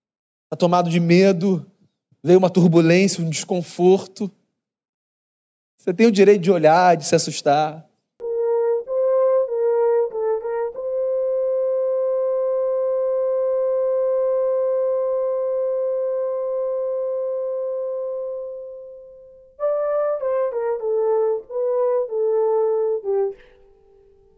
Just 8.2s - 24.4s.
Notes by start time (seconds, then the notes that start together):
8.20 A#4
8.86 C5
9.47 A#4
10.11 A4
10.41 A#4
10.74 C5
19.58 D5
20.21 C5
20.52 A#4
20.80 A4
21.49 B4
22.08 A4
23.03 G4